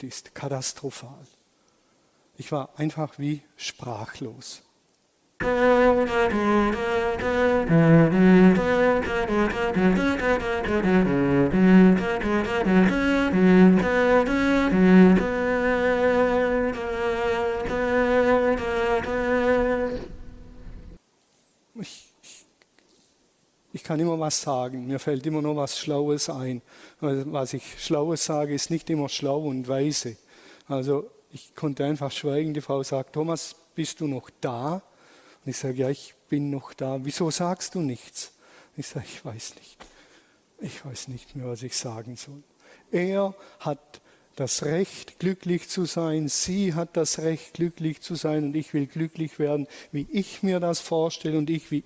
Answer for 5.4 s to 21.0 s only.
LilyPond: \new Staff \with { instrumentName = "cello" } { \time 4/4 \tempo 4 = 132 b4. ais8 gis4 ais4 | b4 e4 fis4 b4 | ais8 gis8 ais8 fis8 cis'8 b8 ais8 gis8 | fis8 cis4 fis4 ais8 gis8 ais8 |
fis8 cis'4 fis4 b4 cis'8~ | cis'8 fis4 b2~ b8~ | b4 ais2 b4~ | b4 ais4 b2 | }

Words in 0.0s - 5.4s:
ist. Katastrophal. Ich war einfach wie sprachlos.